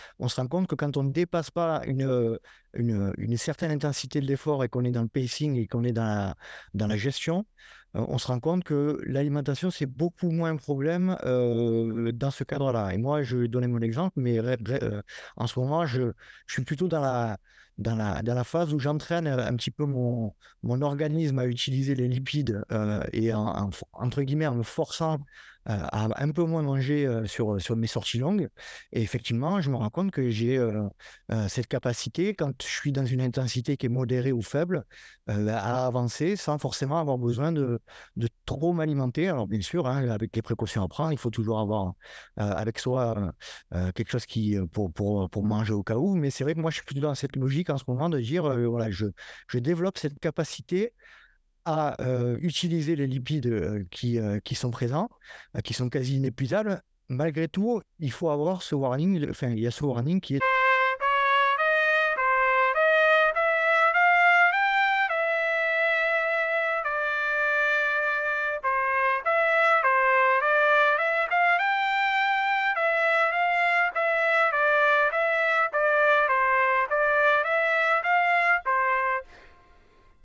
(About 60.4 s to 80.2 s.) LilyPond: \new Staff \with { instrumentName = "trumpet" } { \time 4/4 \tempo 4 = 102 c''4 cis''4 dis''4 c''4 | dis''4 e''4 f''4 g''4 | e''2. d''4~ | d''2 c''4 e''4 |
c''4 d''4 e''8 f''8 g''4~ | g''4 e''4 f''4 e''4 | d''4 e''4 d''4 c''4 | d''4 e''4 f''4 c''4 | }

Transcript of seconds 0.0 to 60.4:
on se rend compte que quand on ne dépasse pas une, une, une certaine intensité de l'effort et qu'on est dans le pacing et qu'on est dans la, dans la gestion, euh, on se rend compte que l'alimentation, c'est beaucoup moins un problème euh, dans ce cadre-là. Et moi, je vais donner mon exemple, mais euh, en ce moment, je, je, suis plutôt dans la, dans la, dans la phase où j'entraîne un petit peu mon, mon organisme à utiliser les lipides euh, et en, entre guillemets en me forçant à un peu moins manger sur, sur mes sorties longues. Et effectivement, je me rends compte que j'ai cette capacité, quand je suis dans une intensité qui est modérée ou faible, à avancer sans forcément avoir besoin de, de trop m'alimenter. Alors bien sûr, hein, avec les précautions à prendre, il faut toujours avoir euh, avec soi euh, euh, quelque chose qui pour, pour, pour manger au cas où. Mais c'est vrai que moi, je suis plutôt dans cette logique en ce moment de dire, voilà, je, je développe cette capacité à utiliser les lipides qui, qui sont présents, qui sont quasi inépuisables. Malgré tout, il faut avoir ce warning, enfin, il y a ce warning qui est